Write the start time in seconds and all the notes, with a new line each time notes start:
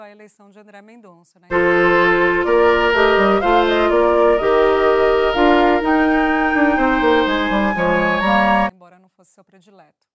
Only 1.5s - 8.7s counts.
1.50 F3 F4 A4 C5
2.44 A#3 A#4 D5
2.92 A3 G4 D#5
3.17 G3
3.40 A3 F4 C5 F5
3.67 D#5
3.90 A#3 A#4 D5
4.37 D#3 G4 D#5
5.33 D4 F4 F5
5.81 D#4 G5
6.54 D4
6.76 C4 C5
7.00 A#3
7.26 G#3 G#5
7.50 G3
7.74 F3 G#3 C#5
8.19 G3 A#3 A#5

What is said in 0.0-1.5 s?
à eleição de André Mendonça, né?